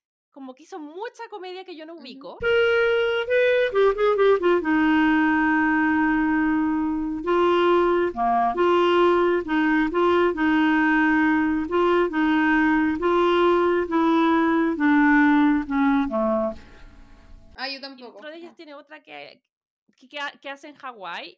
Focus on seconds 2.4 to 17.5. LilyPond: \new Staff \with { instrumentName = "clarinet" } { \time 4/4 \tempo 4 = 136 ais'2 b'4 g'8 gis'8 | g'8 f'8 dis'2.~ | dis'2. f'4~ | f'4 ais4 f'2 |
dis'4 f'4 dis'2~ | dis'4 f'4 dis'2 | f'2 e'2 | d'2 cis'4 a4 | }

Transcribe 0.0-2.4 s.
Como que hizo mucha comedia que yo no ubico.